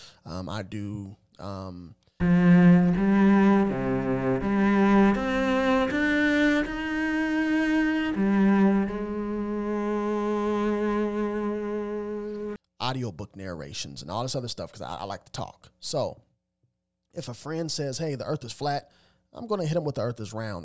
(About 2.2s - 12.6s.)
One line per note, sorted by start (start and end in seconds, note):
2.20 2.93 F3
2.96 3.70 G3
3.70 4.41 C3
4.41 5.15 G3
5.15 5.89 C4
5.90 6.64 D4
6.65 8.13 D#4
8.15 8.87 G3
8.87 12.56 G#3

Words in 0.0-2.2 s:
um, I do um,